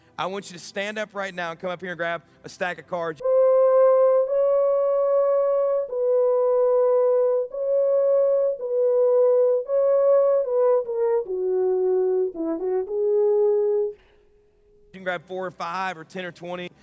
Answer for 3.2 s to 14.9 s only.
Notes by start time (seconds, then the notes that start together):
3.20 C5
4.27 C#5
5.89 B4
7.50 C#5
8.59 B4
9.65 C#5
10.44 B4
10.85 A#4
11.26 F#4
12.34 E4
12.59 F#4
12.87 G#4